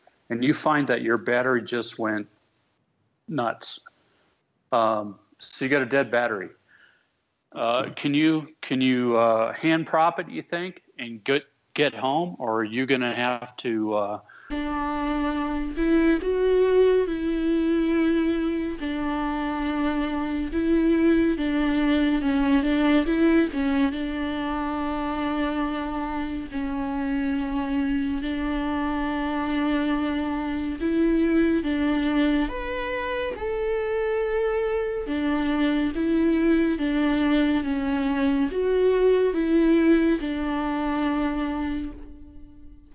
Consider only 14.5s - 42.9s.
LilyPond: \new Staff \with { instrumentName = "viola" } { \time 4/4 \tempo 4 = 70 d'4. e'8 fis'4 e'4~ | e'4 d'2 e'4 | d'4 cis'8 d'8 e'8 cis'8 d'4~ | d'2 cis'2 |
d'2. e'4 | d'4 b'4 a'2 | d'4 e'4 d'4 cis'4 | fis'4 e'4 d'2 | }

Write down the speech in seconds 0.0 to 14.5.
and you find that your battery just went nuts. Um, so you got a dead battery. Uh, can you can you uh, hand prop it? You think and get get home, or are you going to have to uh,